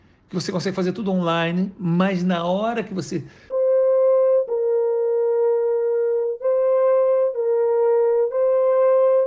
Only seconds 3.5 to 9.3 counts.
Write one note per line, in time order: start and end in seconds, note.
3.50 4.47 C5
4.48 6.40 A#4
6.40 7.34 C5
7.34 8.31 A#4
8.31 9.27 C5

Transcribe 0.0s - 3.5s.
que você consegue fazer tudo online, mas na hora que você